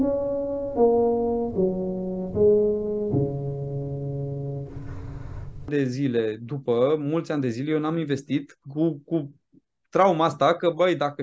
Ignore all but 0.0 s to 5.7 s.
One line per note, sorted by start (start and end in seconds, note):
0.00 0.76 C#4
0.76 1.54 A#3
1.55 2.33 F#3
2.33 3.11 G#3
3.12 4.68 C#3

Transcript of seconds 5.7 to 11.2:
de zile după, mulți ani de zile, eu n-am investit cu, cu trauma asta că, băi, dacă